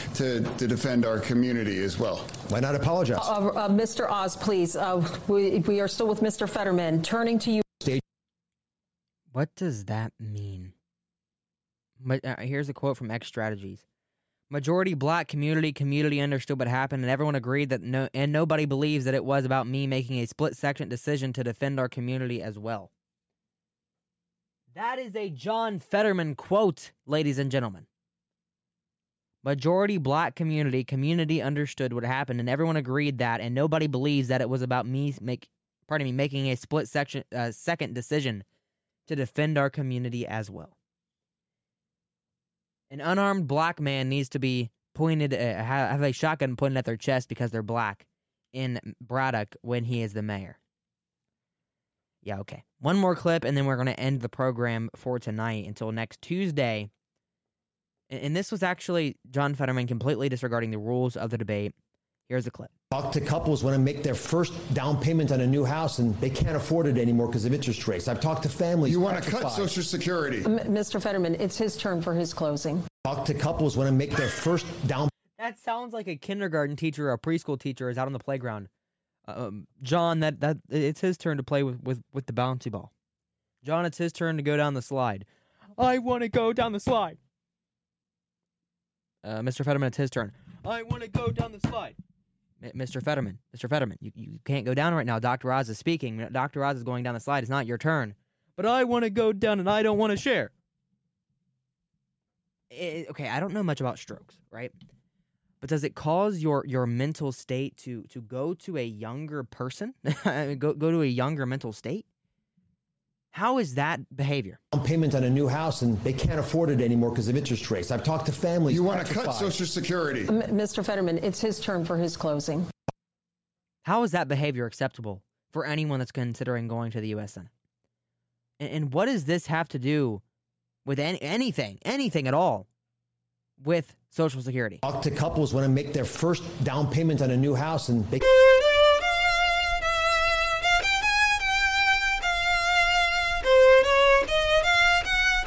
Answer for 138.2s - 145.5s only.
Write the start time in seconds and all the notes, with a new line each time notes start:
138.21 C5
138.60 D5
139.00 F5
139.81 E5
140.62 F5
140.82 G5
141.02 G#5
141.39 G5
142.22 F5
143.44 C5
143.83 C#5
144.28 D#5
144.63 F5
145.04 F#5